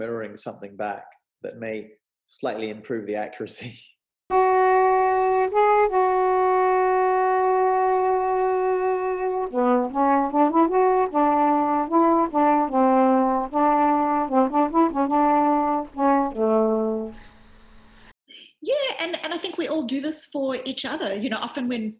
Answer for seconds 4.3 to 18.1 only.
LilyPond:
\new Staff \with { instrumentName = "saxophone" } { \time 4/4 \tempo 4 = 150 fis'2. gis'4 | fis'1~ | fis'1~ | fis'4 b4 cis'4 d'8 e'8 |
fis'4 d'2 e'4 | d'4 c'2 d'4~ | d'4 c'8 d'8 e'8 cis'8 d'4~ | d'4 cis'4 a2 | }